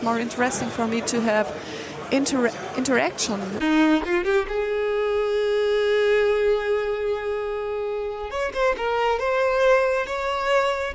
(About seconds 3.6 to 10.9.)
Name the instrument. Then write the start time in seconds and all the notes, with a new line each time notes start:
violin
3.60 D#4
4.05 F4
4.24 G4
4.48 G#4
8.30 C#5
8.53 C5
8.77 A#4
9.19 C5
10.06 C#5